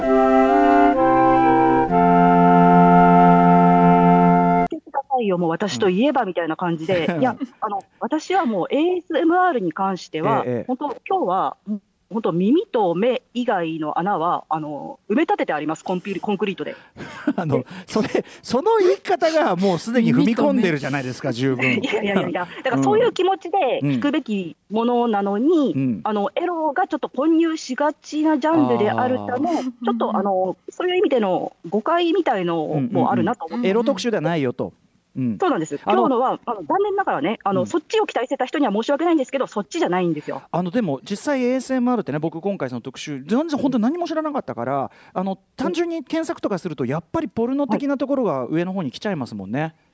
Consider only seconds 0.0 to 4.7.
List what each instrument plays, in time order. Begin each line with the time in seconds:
0.00 cello C4, clarinet C4, saxophone G4, flute E5
0.47 clarinet D4, flute F5
0.91 cello C3, clarinet E4, saxophone C5, flute G5
1.41 saxophone A#4
1.87 cello F3, clarinet C4, saxophone A4, flute F5